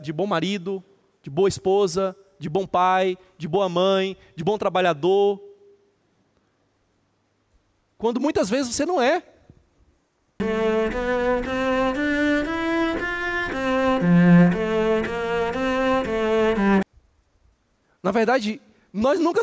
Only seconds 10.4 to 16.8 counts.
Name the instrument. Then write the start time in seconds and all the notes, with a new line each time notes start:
cello
10.40 A3
10.92 B3
11.45 C4
11.95 D4
12.45 E4
12.99 F4
13.52 C4
14.00 F3
14.53 A3
15.05 A#3
15.53 C4
16.05 A3
16.56 G3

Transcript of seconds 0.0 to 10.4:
de bom marido, de boa esposa, de bom pai, de boa mãe, de bom trabalhador. Quando muitas vezes você não é.